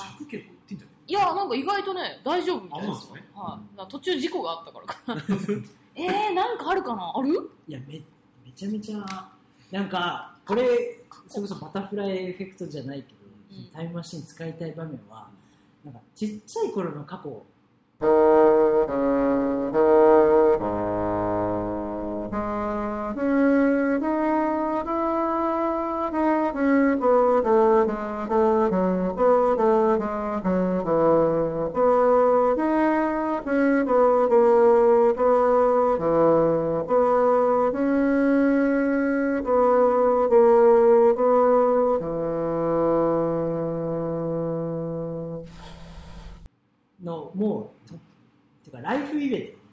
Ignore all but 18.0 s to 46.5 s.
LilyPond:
\new Staff \with { instrumentName = "bassoon" } { \time 4/4 \tempo 4 = 70 dis4 cis4 dis4 gis,4~ | gis,4 gis4 cis'4 dis'4 | e'4. dis'8 cis'8 b8 a8 gis8 | a8 fis8 b8 a8 gis8 fis8 e4 |
b4 dis'4 cis'8 b8 ais4 | b4 e4 b4 cis'4~ | cis'4 b4 ais4 b4 | e1 | }